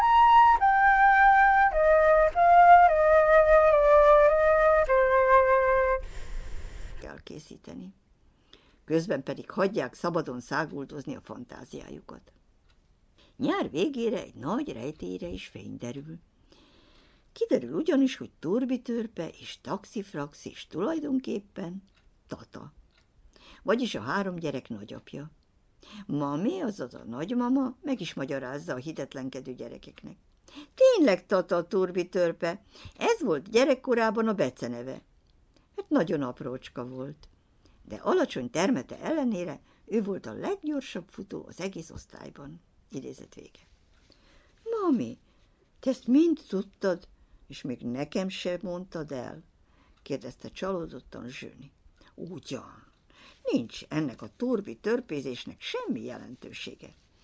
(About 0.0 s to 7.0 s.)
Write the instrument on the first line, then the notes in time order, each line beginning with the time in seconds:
flute
0.00 A#5
0.59 G5
1.72 D#5
2.35 F5
2.88 D#5
3.71 D5
4.28 D#5
4.88 C5